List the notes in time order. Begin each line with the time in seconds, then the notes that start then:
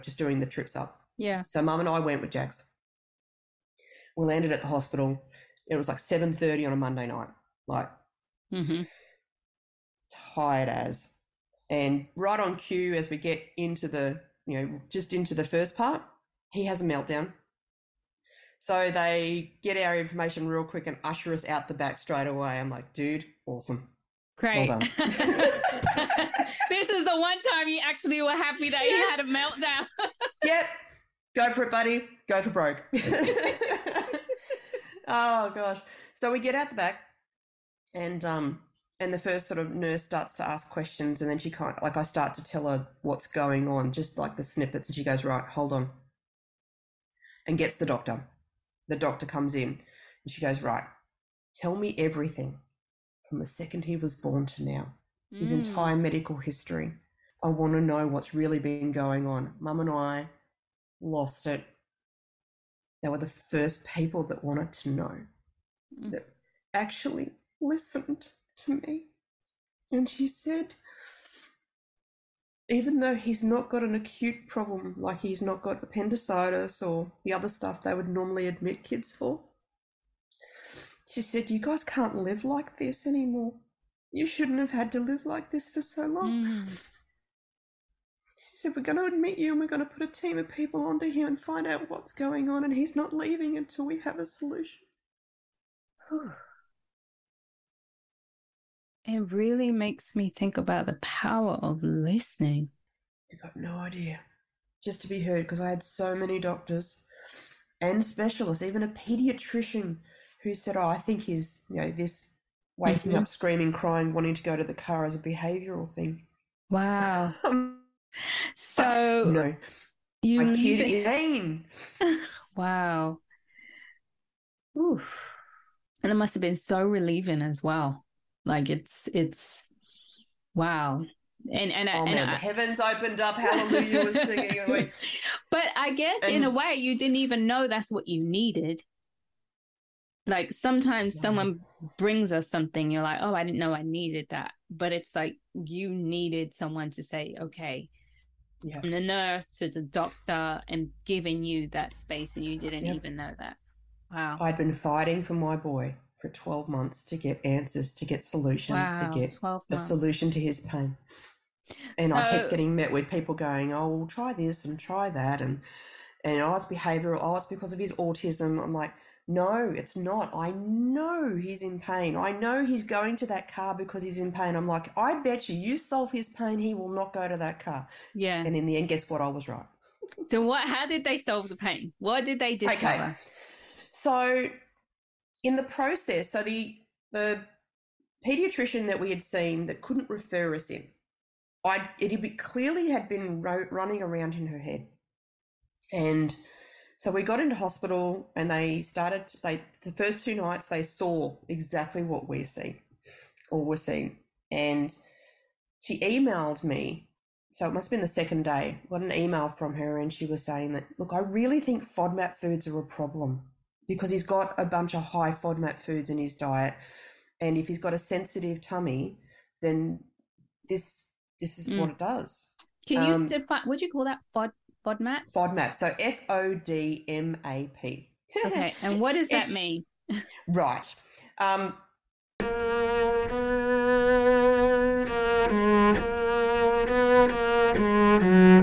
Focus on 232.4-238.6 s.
232.40 A#3
233.29 B3
235.07 A#3
235.49 G#3
235.98 A#3
236.87 B3
237.29 A#3
237.77 G#3
238.21 F#3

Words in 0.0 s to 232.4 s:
just doing the trips up. Yeah. So mum and I went with Jax. We landed at the hospital. It was like 7.30 on a Monday night, like hmm tired as. And right on cue, as we get into the, you know, just into the first part, he has a meltdown. So they get our information real quick and usher us out the back straight away. I'm like, dude, awesome. Great. done. this is the one time you actually were happy that you had a meltdown. yep, go for it, buddy. Go for broke. oh gosh. So we get out the back, and um, and the first sort of nurse starts to ask questions, and then she kind of like I start to tell her what's going on, just like the snippets, and she goes, right, hold on, and gets the doctor. The doctor comes in, and she goes, right, tell me everything from the second he was born to now his Mm. entire medical history. I want to know what's really been going on. Mum and I lost it. They were the first people that wanted to know, Mm. that actually listened to me. And she said, even though he's not got an acute problem, like he's not got appendicitis or the other stuff they would normally admit kids for, she said, You guys can't live like this anymore. You shouldn't have had to live like this for so long. Mm. She said, We're going to admit you and we're going to put a team of people onto him and find out what's going on, and he's not leaving until we have a solution. It really makes me think about the power of listening. You got no idea. Just to be heard, because I had so many doctors and specialists, even a pediatrician who said, Oh, I think he's, you know, this waking Mhm. up, screaming, crying, wanting to go to the car as a behavioral thing. Wow. So no, you my leave it. Elaine. Wow. Oof. And it must have been so relieving as well. Like it's it's wow. And and, I- Oh and I- heavens opened up, hallelujah was singing. And we, but I guess in a way you didn't even know that's what you needed. Like sometimes Yeah. someone brings us something, you're like, oh, I didn't know I needed that. But it's like you needed someone to say, okay, Yeah. from the nurse to the doctor and giving you that space and you didn't Yep. even know that. Wow. I'd been fighting for my boy for 12 months to get answers, to get solutions, Wow. to get a solution to his pain. And I kept getting met with people going, "Oh, well, try this and try that," and and oh, it's behavioural. Oh, it's because of his autism. I'm like, no, it's not. I know he's in pain. I know he's going to that car because he's in pain. I'm like, I bet you, you solve his pain, he will not go to that car. Yeah. And in the end, guess what? I was right. So what how did they solve the pain? What did they discover? So, in the process, so the the pediatrician that we had seen that couldn't refer us in, I it had been, clearly had been ro- running around in her head, and so we got into hospital, and they started. They the first two nights they saw exactly what we're seeing, or we're seeing, and she emailed me. So it must have been the second day. Got an email from her, and she was saying that, look, I really think FODMAP foods are a problem because he's got a bunch of high FODMAP foods in his diet, and if he's got a sensitive tummy, then this this is what Mm. it does. Can you Um, define what do you call that? Bod FODMAP? FODMAP, so F O D M A P. Okay. and what does that It's- mean? Right. Um,